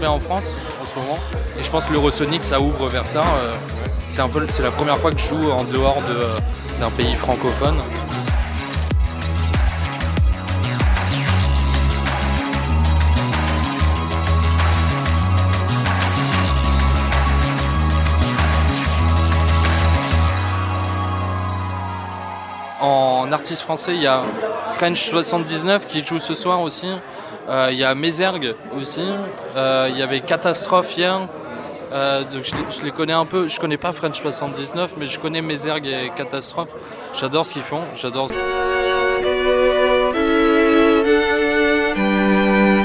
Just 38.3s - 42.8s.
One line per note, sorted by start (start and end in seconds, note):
38.30 39.23 A#3
38.30 40.12 F#4
38.30 39.23 C#5
38.30 39.23 F#5
39.23 40.15 B3
39.23 40.13 B4
39.23 40.13 D5
40.13 41.06 C#4
40.13 41.04 E4
40.13 41.94 A4
40.13 41.04 E5
41.04 42.85 D4
41.04 41.95 D4
41.04 41.95 F#5
41.94 42.85 G3
41.94 42.85 B4
41.94 42.85 G5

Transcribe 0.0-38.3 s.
fais en France en ce moment. Et je pense que l'Eurosonic ça ouvre vers ça. euh, c'est un peu, c'est la première fois que je joue en dehors de, euh, d'un pays francophone. En artiste français, il y a French 79 qui joue ce soir aussi. Euh, il y a Mézergue aussi. Euh, il y avait Catastrophe hier. Euh, donc je, je les connais un peu. Je connais pas French 79, mais je connais Mézergue et Catastrophe. J'adore ce qu'ils font. J'adore